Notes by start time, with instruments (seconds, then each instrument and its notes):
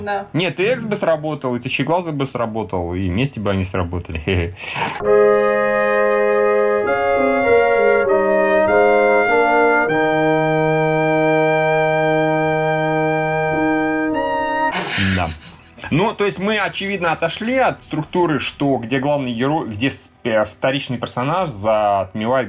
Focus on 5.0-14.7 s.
5.00 tuba G#3, trombone G#4, horn C5, trumpet D#5
6.85 tuba C#4, horn C#5, trumpet F5
7.16 tuba C4
7.43 tuba A#3, trombone A#4
7.76 tuba G#3
8.03 tuba G3, trombone D#4, trumpet D#5
8.67 tuba G#3, horn C5, trumpet F5
9.26 tuba A#3, trombone D4, horn A#4
9.87 tuba D#3, trombone D#4, trumpet G5
13.53 tuba D#4
14.11 tuba C#4, trumpet A#5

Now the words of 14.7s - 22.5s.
Да. Ну, то есть мы, очевидно, отошли от структуры, что где главный герой, где вторичный персонаж затмевает